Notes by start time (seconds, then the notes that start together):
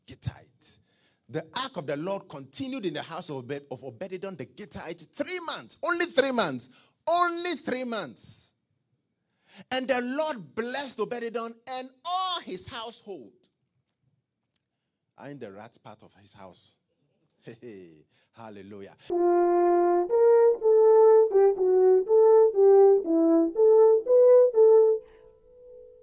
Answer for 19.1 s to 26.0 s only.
19.10 F4
20.09 A#4
20.61 A4
21.30 G4
21.57 F#4
22.06 A4
22.54 G4
23.04 E4
23.55 A4
24.06 B4
24.53 A4